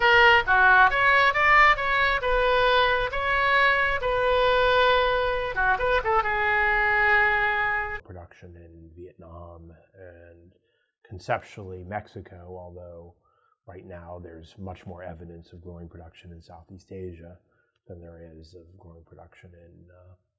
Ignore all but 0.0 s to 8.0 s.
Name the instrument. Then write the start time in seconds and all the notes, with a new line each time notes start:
oboe
0.00 A#4
0.46 F#4
0.90 C#5
1.33 D5
1.76 C#5
2.21 B4
3.11 C#5
4.01 B4
5.55 F#4
5.79 B4
6.03 A4
6.23 G#4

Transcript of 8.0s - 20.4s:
production in Vietnam and conceptually Mexico, although right now there's much more evidence of growing production in Southeast Asia than there is of growing production in uh,